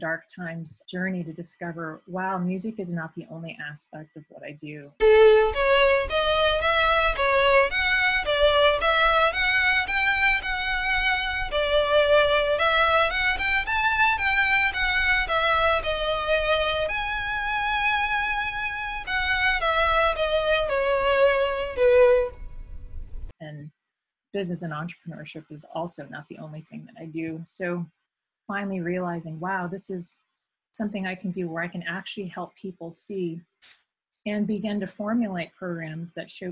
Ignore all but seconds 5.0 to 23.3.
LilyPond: \new Staff \with { instrumentName = "violin" } { \time 4/4 \tempo 4 = 111 a'4 cis''4 dis''4 e''4 | cis''4 fis''4 d''4 e''4 | fis''4 g''4 fis''2 | d''2 e''4 fis''8 g''8 |
a''4 g''4 fis''4 e''4 | dis''2 gis''2~ | gis''2 fis''4 e''4 | dis''4 cis''2 b'4 | }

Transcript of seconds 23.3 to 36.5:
And business and entrepreneurship is also not the only thing that I do. So finally realizing, wow, this is something I can do where I can actually help people see and begin to formulate programs that show